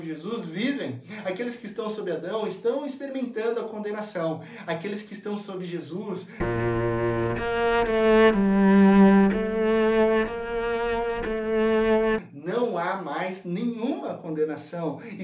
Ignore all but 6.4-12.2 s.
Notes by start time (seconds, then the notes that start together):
6.40 A#2
7.38 A#3
7.86 A3
8.34 G3
9.33 A3
10.26 A#3
11.24 A3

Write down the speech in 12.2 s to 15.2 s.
não há mais nenhuma condenação, e